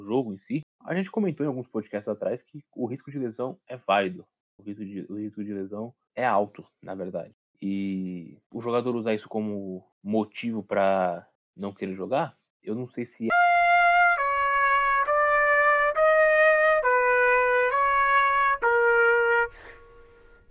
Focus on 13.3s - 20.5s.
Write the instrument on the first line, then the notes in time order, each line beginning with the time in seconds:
trumpet
13.30 F5
14.17 C#5
15.06 D5
15.95 D#5
16.83 B4
17.70 C#5
18.62 A#4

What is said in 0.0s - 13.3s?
jogo em si, a gente comentou em alguns podcasts atrás que o risco de lesão é válido. O risco de, o risco de lesão é alto, na verdade. E o jogador usar isso como motivo para não querer jogar, eu não sei se